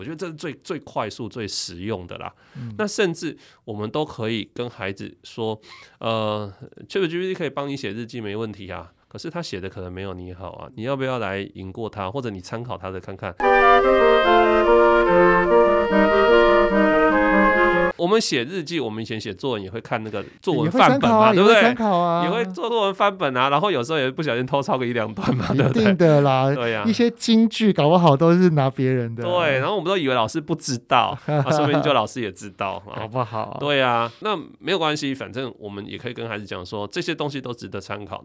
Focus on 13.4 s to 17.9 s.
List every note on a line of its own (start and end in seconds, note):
13.40 13.81 B3
13.40 14.23 G4
13.40 13.82 D5
13.40 13.61 G5
13.61 13.81 F5
13.82 13.99 C4
13.82 14.64 C5
13.82 14.24 D#5
13.99 14.19 A#3
14.23 14.65 A3
14.23 15.87 F4
14.23 14.44 F5
14.44 14.64 D#5
14.64 15.06 A#3
14.64 15.05 A#4
14.64 15.05 D5
15.05 15.48 F3
15.05 15.46 A4
15.05 15.45 C5
15.45 15.65 A#3
15.45 17.11 A#4
15.45 15.86 D5
15.65 15.86 G#3
15.88 16.08 G3
15.88 16.08 D#4
15.88 16.29 D#5
16.08 16.25 G#3
16.08 16.29 G4
16.25 16.45 A#3
16.25 16.70 F4
16.25 16.70 D5
16.47 16.67 G#3
16.69 16.89 G3
16.69 17.52 D#4
16.69 17.11 D#5
16.89 17.09 D#3
17.09 17.30 G#3
17.09 17.91 G#4
17.09 17.73 C5
17.30 17.49 G3
17.49 17.69 G#3
17.49 17.91 F4
17.71 17.91 F3
17.71 17.91 C#5